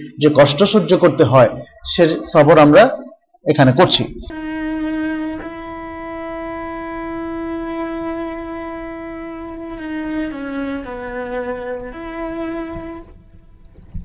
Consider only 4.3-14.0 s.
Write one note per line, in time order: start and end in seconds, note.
4.30 5.39 D#4
5.42 9.77 E4
9.77 10.31 D#4
10.31 10.84 C#4
10.84 11.92 B3
11.92 13.01 E4